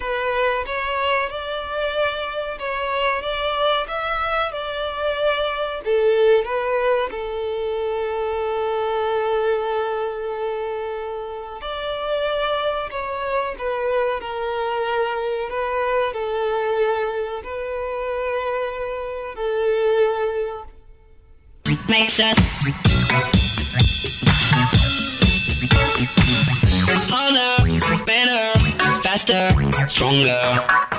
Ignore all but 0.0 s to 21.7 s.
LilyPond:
\new Staff \with { instrumentName = "violin" } { \time 4/4 \tempo 4 = 93 b'4 cis''4 d''2 | cis''4 d''4 e''4 d''4~ | d''4 a'4 b'4 a'4~ | a'1~ |
a'2 d''2 | cis''4 b'4 ais'2 | b'4 a'2 b'4~ | b'2 a'2 | }